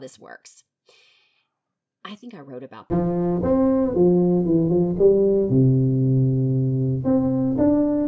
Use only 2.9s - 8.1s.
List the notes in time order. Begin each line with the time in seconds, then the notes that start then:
2.90 F3
3.43 C4
3.95 F3
4.45 E3
4.69 F3
4.99 G3
5.49 C3
7.04 C4
7.58 D4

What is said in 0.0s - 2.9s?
this works. I think I wrote about